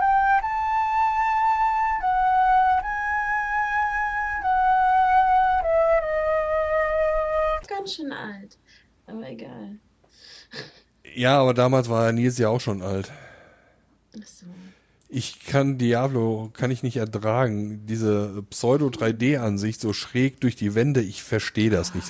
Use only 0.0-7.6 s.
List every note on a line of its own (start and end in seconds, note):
0.00 0.40 G5
0.41 2.00 A5
2.00 2.80 F#5
2.81 4.41 G#5
4.41 5.61 F#5
5.62 6.00 E5
6.00 7.60 D#5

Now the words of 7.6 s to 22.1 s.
auch ganz schön alt. Aber egal. Ja, aber damals war Nils ja auch schon alt. Ach so. Ich kann Diablo, kann ich nicht ertragen. Diese Pseudo-3D-Ansicht so schräg durch die Wände, ich verstehe das nicht.